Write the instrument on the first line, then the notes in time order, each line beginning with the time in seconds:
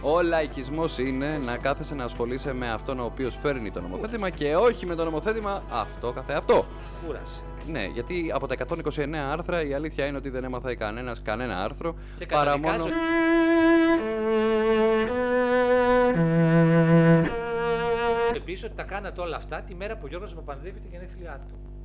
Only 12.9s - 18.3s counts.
cello
12.90 E4
13.98 A3
15.07 B3
16.14 E3
17.27 A#3